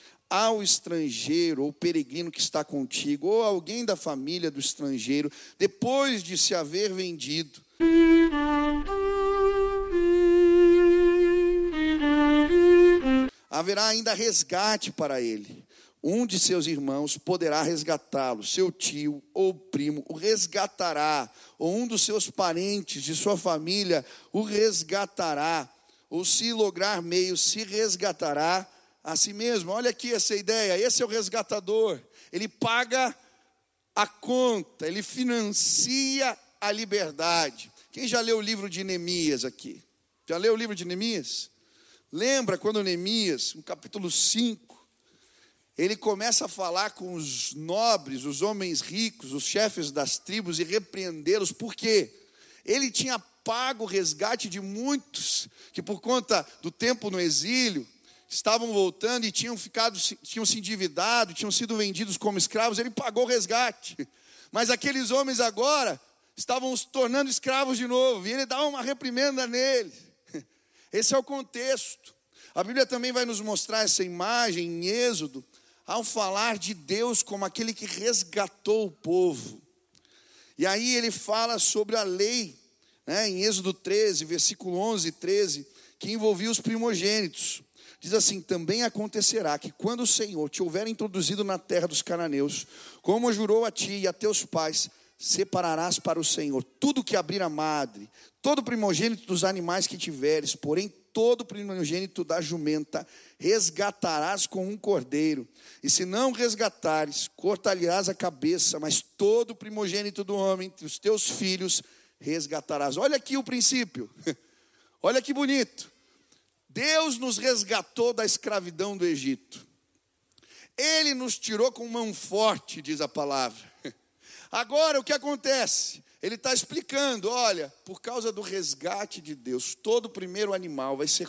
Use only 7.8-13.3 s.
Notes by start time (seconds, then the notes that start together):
7.80 E4
8.30 D4
8.86 G4
9.91 F4
11.72 D#4
12.00 D4
12.48 F4
13.01 C4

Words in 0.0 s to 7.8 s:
ao estrangeiro ou peregrino que está contigo, ou alguém da família do estrangeiro, depois de se haver vendido,